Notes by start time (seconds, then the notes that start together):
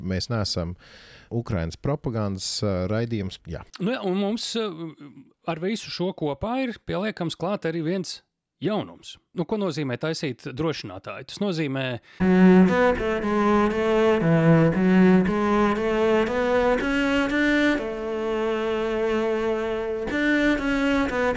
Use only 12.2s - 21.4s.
12.20 F#3
12.68 B3
12.98 A3
13.22 G#3
13.71 A3
14.21 E3
14.74 F#3
15.27 G#3
15.76 A3
16.27 B3
16.81 C#4
17.30 D4
17.78 A3
20.10 D4
20.58 C#4
21.09 B3